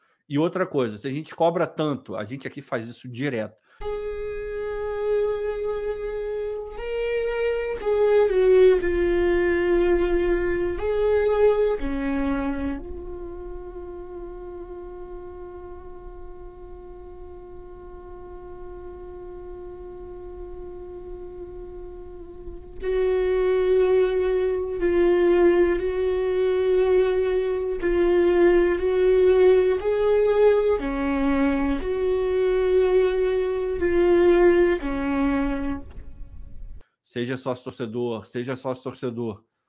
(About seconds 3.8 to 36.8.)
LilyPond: \new Staff \with { instrumentName = "viola" } { \time 4/4 \tempo 4 = 60 gis'2. ais'4 | gis'8 fis'8 f'2 gis'4 | cis'4 f'2.~ | f'1~ |
f'2. fis'4~ | fis'4 f'4 fis'2 | f'4 fis'4 gis'4 cis'4 | fis'2 f'4 cis'4 | }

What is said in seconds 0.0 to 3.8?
E outra coisa, se a gente cobra tanto, a gente aqui faz isso direto,